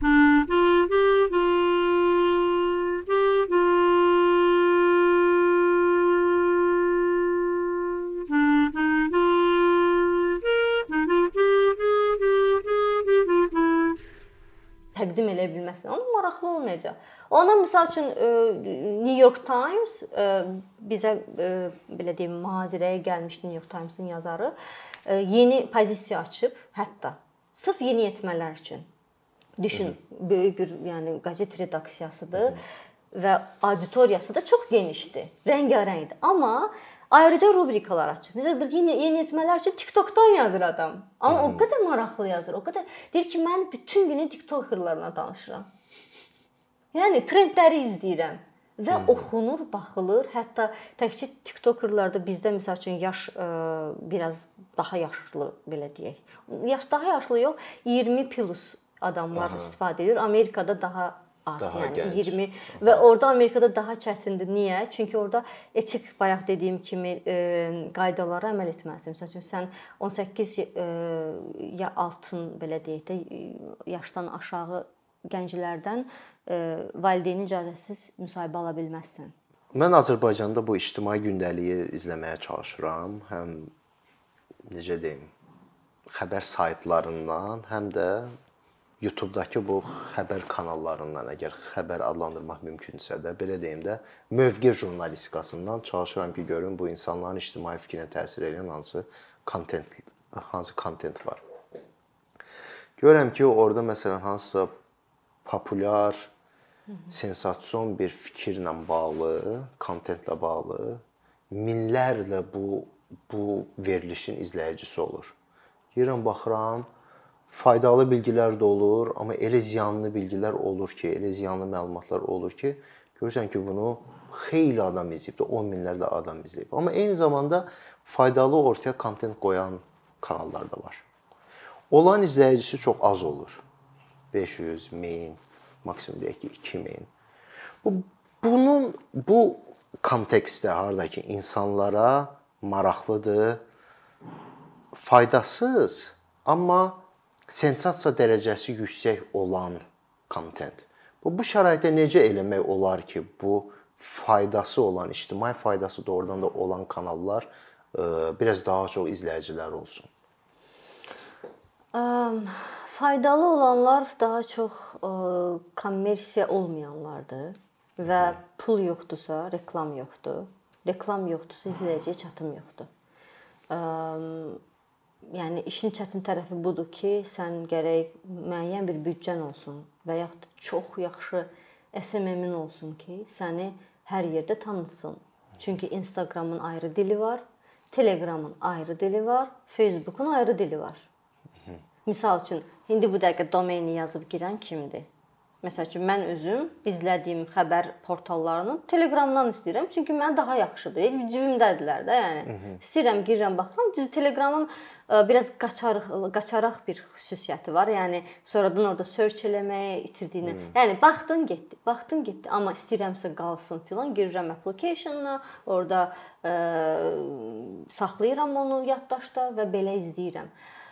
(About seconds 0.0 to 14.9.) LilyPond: \new Staff \with { instrumentName = "clarinet" } { \time 4/4 \tempo 4 = 138 d'4 f'4 g'4 f'4~ | f'2. g'4 | f'1~ | f'1~ |
f'2. d'4 | dis'4 f'2. | ais'4 dis'8 f'8 g'4 gis'4 | g'4 gis'4 g'8 f'8 e'4 | }